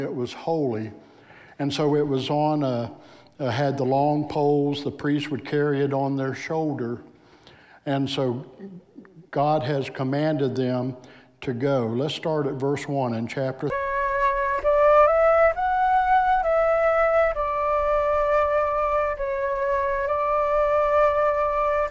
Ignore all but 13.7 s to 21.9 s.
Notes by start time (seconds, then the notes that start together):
13.70 C#5
14.63 D5
15.07 E5
15.55 F#5
16.43 E5
17.34 D5
19.16 C#5
20.07 D5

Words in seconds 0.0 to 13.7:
it was holy. And so it was on a uh, had the long poles. The priests would carry it on their shoulder. And so God has commanded them to go. Let's start at verse 1 in chapter